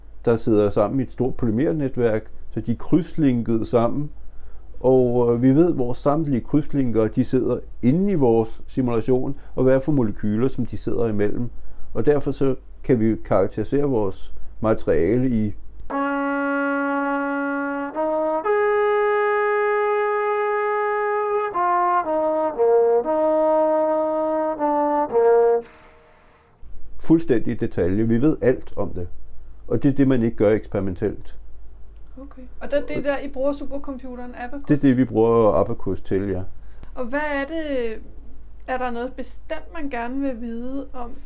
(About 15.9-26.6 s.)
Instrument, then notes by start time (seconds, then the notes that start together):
trombone
15.90 C#4
17.93 D#4
18.44 G#4
21.53 F4
22.04 D#4
22.54 A#3
23.03 D#4
24.58 D4
25.11 A#3